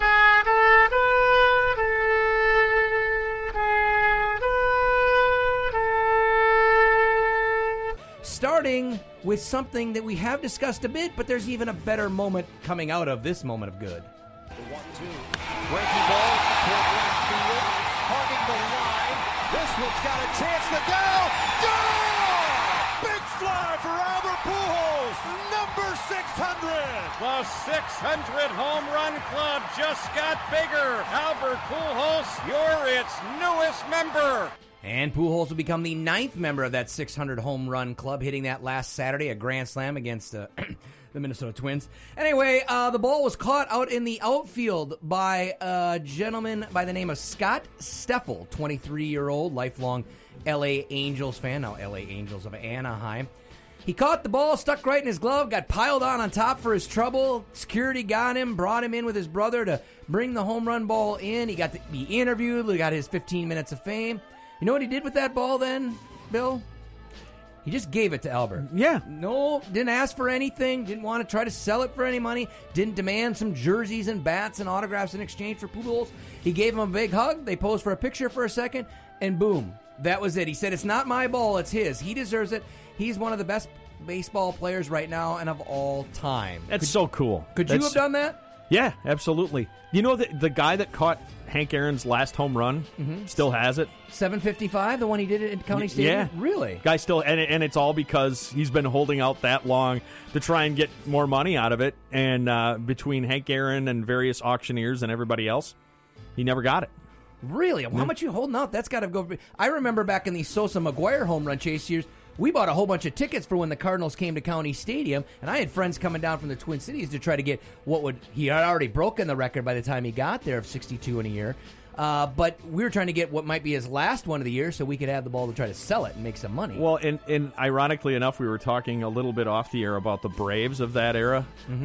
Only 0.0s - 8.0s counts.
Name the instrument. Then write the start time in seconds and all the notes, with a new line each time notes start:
oboe
0.00 G#4
0.45 A4
0.91 B4
1.76 A4
3.53 G#4
4.41 B4
5.72 A4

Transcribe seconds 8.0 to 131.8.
Starting with something that we have discussed a bit, but there's even a better moment coming out of this moment of good. Breaking ball toward left field. Hugging the line. This one's got a chance to go. Goal! Pujols. Number 600. The 600 home run club just got bigger. Albert Pujols, you're its newest member. And Pujols will become the ninth member of that 600 home run club, hitting that last Saturday, a grand slam against uh, the Minnesota Twins. Anyway, uh, the ball was caught out in the outfield by a gentleman by the name of Scott Steffel, 23 year old, lifelong LA Angels fan, now LA Angels of Anaheim. He caught the ball, stuck right in his glove, got piled on on top for his trouble. Security got him, brought him in with his brother to bring the home run ball in. He got to be interviewed, he got his 15 minutes of fame. You know what he did with that ball then, Bill? He just gave it to Albert. Yeah. No, didn't ask for anything. Didn't want to try to sell it for any money. Didn't demand some jerseys and bats and autographs in exchange for Pujols. He gave him a big hug. They posed for a picture for a second, and boom, that was it. He said, "It's not my ball. It's his. He deserves it. He's one of the best baseball players right now and of all time." That's Could- so cool. Could you have done that? Yeah, absolutely. You know the the guy that caught Hank Aaron's last home run Mhm. still has it. 755, the one he did it in County Stadium. Yeah, really. Guy still, and and it's all because he's been holding out that long to try and get more money out of it. And uh, between Hank Aaron and various auctioneers and everybody else, he never got it. Really? How much you holding out? That's got to go. I remember back in the Sosa McGwire home run chase years, we bought a whole bunch of tickets for when the Cardinals came to County Stadium, and I had friends coming down from the Twin Cities to try to get what would he had already broken the record by the time he got there of 62 in a year. Uh, but we were trying to get what might be his last one of the year, so we could have the ball to try to sell it and make some money. Well, and, and ironically enough, we were talking a little bit off the air about the Braves of that era Mhm.